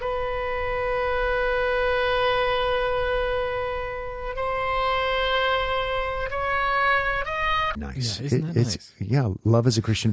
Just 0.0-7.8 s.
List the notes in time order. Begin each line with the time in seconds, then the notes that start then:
0.00 B4
4.35 C5
6.30 C#5
7.25 D#5